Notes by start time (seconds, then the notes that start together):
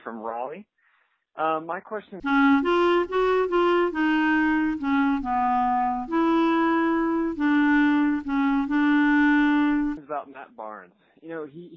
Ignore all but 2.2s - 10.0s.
2.23 C#4
2.62 F4
3.08 F#4
3.48 F4
3.91 D#4
4.78 C#4
5.21 B3
6.08 E4
7.36 D4
8.24 C#4
8.67 D4